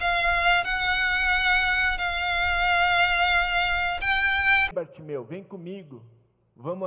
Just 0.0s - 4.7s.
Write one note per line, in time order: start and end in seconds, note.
0.00 0.64 F5
0.64 1.98 F#5
1.98 4.00 F5
4.01 4.68 G5